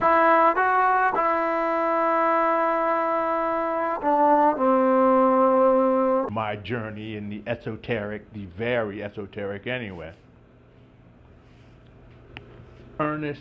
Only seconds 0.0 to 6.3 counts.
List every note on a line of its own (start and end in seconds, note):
0.01 0.56 E4
0.56 1.13 F#4
1.15 4.01 E4
4.01 4.56 D4
4.56 6.28 C4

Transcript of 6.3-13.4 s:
my journey in the esoteric, the very esoteric anyway. Ernest